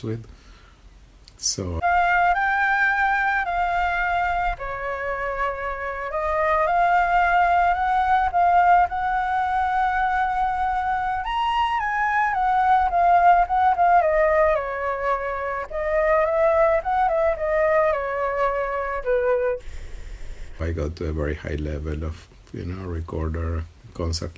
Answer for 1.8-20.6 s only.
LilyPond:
\new Staff \with { instrumentName = "flute" } { \time 4/4 \tempo 4 = 108 f''4 g''2 f''4~ | f''4 cis''2~ cis''8. dis''16~ | dis''8. f''2 fis''4 f''16~ | f''8. fis''2.~ fis''16~ |
fis''4 ais''4 gis''4 fis''4 | f''4 fis''8 f''8 dis''4 cis''4~ | cis''4 dis''4 e''4 fis''8 e''8 | dis''4 cis''2 b'4 | }